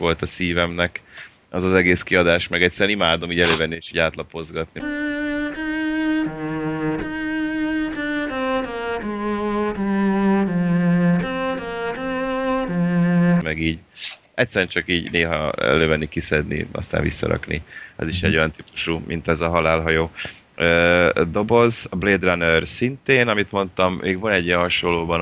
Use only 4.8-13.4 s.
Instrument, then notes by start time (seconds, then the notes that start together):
cello
4.80 D4
5.55 D#4
6.26 D#3
7.01 D#4
7.95 D4
8.29 C4
8.64 A#3
9.02 G#3
9.75 G3
10.46 F3
11.22 C4
11.58 A#3
11.95 C4
12.68 F3